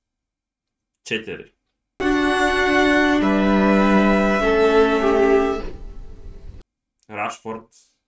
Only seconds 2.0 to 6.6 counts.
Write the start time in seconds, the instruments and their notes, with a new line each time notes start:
2.00 viola D4, cello D4, violin F#4 F#5
3.21 cello G3, violin B4 E5
4.39 cello A3, viola C#4, violin A4
5.01 violin G4